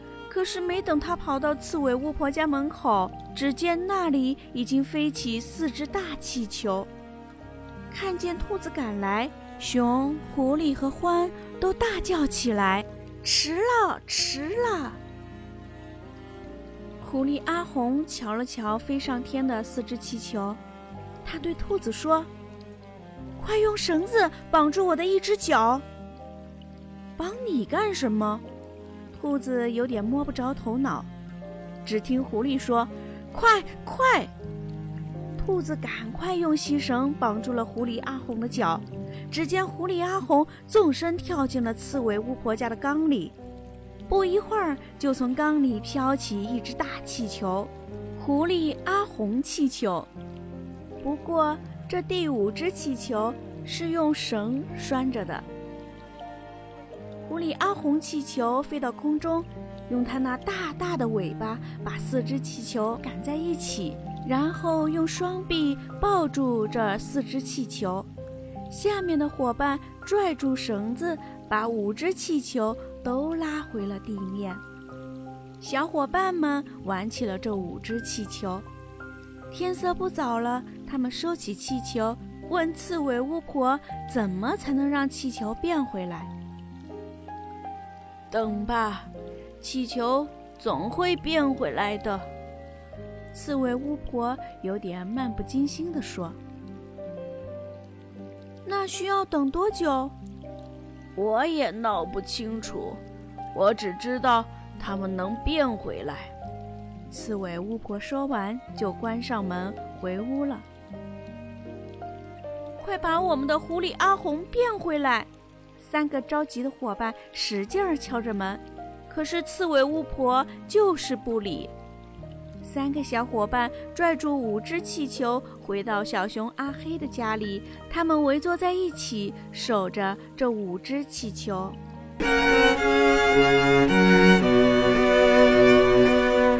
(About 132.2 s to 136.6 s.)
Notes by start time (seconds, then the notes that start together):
132.20 A#3 C#4 A#4 F#5
132.50 C4
132.76 C#4 G#4 F5
133.34 C#3
133.87 F#3 A#4 F#5
134.40 B2 B3 F#4 D5
134.97 B3
135.52 B2
136.07 B3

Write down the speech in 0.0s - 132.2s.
可是没等他跑到刺猬巫婆家门口，只见那里已经飞起四只大气球。看见兔子赶来，熊、狐狸和獾都大叫起来：“迟了，迟了！”狐狸阿红瞧了瞧飞上天的四只气球，他对兔子说：“快用绳子绑住我的一只脚。”绑你干什么？兔子有点摸不着头脑。只听狐狸说：“快快！”兔子赶快用细绳绑住了狐狸阿红的脚。只见狐狸阿红纵身跳进了刺猬巫婆家的缸里，不一会儿就从缸里飘起一只大气球——狐狸阿红气球。不过，这第五只气球是用绳拴着的。狐狸阿红气球飞到空中，用它那大大的尾巴把四只气球赶在一起，然后用双臂抱住这四只气球。下面的伙伴拽住绳子，把五只气球都拉回了地面。小伙伴们玩起了这五只气球。天色不早了，他们收起气球，问刺猬巫婆：“怎么才能让气球变回来？”等吧，气球总会变回来的。刺猬巫婆有点漫不经心地说：“那需要等多久？”我也闹不清楚，我只知道它们能变回来。刺猬巫婆说完，就关上门回屋了。快把我们的狐狸阿红变回来！三个着急的伙伴使劲儿敲着门，可是刺猬巫婆就是不理。三个小伙伴拽住五只气球，回到小熊阿黑的家里。他们围坐在一起，守着这五只气球。